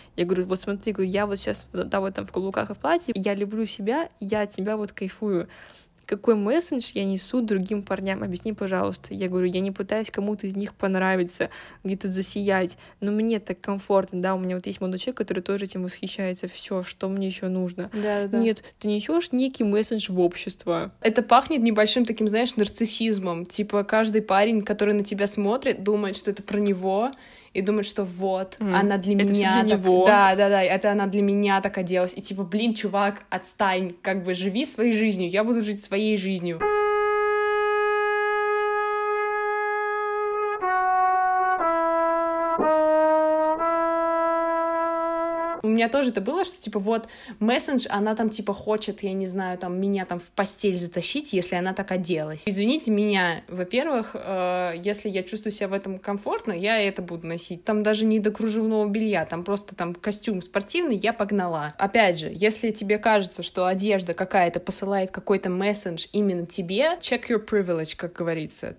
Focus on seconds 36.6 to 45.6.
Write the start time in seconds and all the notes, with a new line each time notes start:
36.60 G#4
40.60 F#4
41.59 E4
42.60 D#4
43.58 E4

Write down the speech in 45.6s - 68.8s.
У меня тоже это было, что типа вот мессендж, она там типа хочет, я не знаю, там меня там в постель затащить, если она так оделась. Извините меня, во-первых, э, если я чувствую себя в этом комфортно, я это буду носить. Там даже не до кружевного белья, там просто там костюм спортивный, я погнала. Опять же, если тебе кажется, что одежда какая-то посылает какой-то мессендж именно именно тебе. Check your privilege, как говорится.